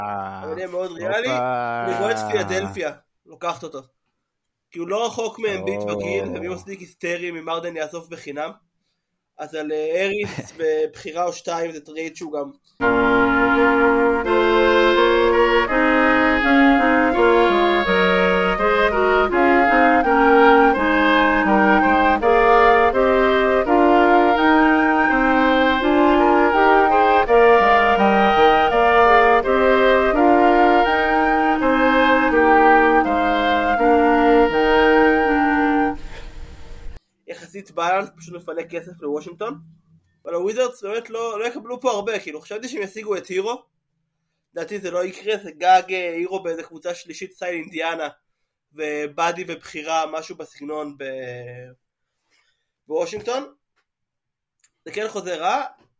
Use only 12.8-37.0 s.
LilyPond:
<<
  \new Staff \with { instrumentName = "flute" } { \time 4/4 \tempo 4 = 83 ais'2 c''4 cis''4 | dis''4 f''2 dis''4~ | dis''4 f''4 g''4 gis''4 | g''4 f''4 dis''4 f''4 |
g''2 gis''4 g''4 | f''4 g''4 f''4 dis''4 | f''4 g''4 gis''4 g''4 | f''2 g''2 | }
  \new Staff \with { instrumentName = "oboe" } { \time 4/4 f'2 c''4. ais'8 | gis'2 cis''2 | c''8 ais'8 gis'4 ais'4 c''4 | ais'8 c''8 d''4 c''4 ais'4~ |
ais'4 c''4. ais'4 c''8 | d''4 dis''4 d''4 c''4 | ais'2 c''4 g'4 | c''4 ais'2. | }
  \new Staff \with { instrumentName = "clarinet" } { \time 4/4 cis'2 f'2 | dis'4 cis'8 dis'8 f'4 ais'4 | gis'8 fis'8 f'8 dis'8 cis'4 dis'4~ | dis'4 gis'4 g'4 f'4 |
dis'2 f'4 g'8 gis'8 | ais'2~ ais'8 gis'8 g'4 | f'4 dis'2.~ | dis'4 d'4 dis'4 d'4 | }
  \new Staff \with { instrumentName = "bassoon" } { \time 4/4 ais,4 ais4 a4 ais4 | c'4 cis'8 c'8 ais8 gis8 fis4 | gis4 cis'8 c'8 ais4 gis4 | g8 gis8 ais4 c'4 d'4 |
dis'4 c'4 d'4 dis'4 | ais8 gis8 g8 dis8 ais4 c'4 | d'4 dis'4 c'4 ais4 | gis4 ais4 dis2 | }
>>